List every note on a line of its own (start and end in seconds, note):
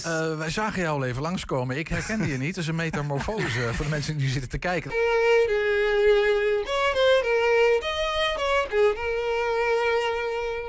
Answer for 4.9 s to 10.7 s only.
4.90 5.47 A#4
5.47 6.64 G#4
6.66 6.94 C#5
6.94 7.22 C5
7.22 7.80 A#4
7.81 8.37 D#5
8.37 8.66 C#5
8.70 8.95 G#4
8.95 10.69 A#4